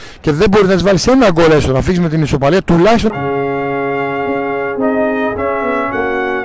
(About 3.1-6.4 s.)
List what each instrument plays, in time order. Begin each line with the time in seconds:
3.10 tuba C#3, trombone C#4, horn G#4, trumpet F5
4.25 tuba C#4
4.76 tuba C4, trombone D#4, trumpet D#5
5.35 trombone C#4, tuba C#4, trumpet E5
5.62 tuba B3
5.90 tuba A#3, horn F#4, trumpet F#5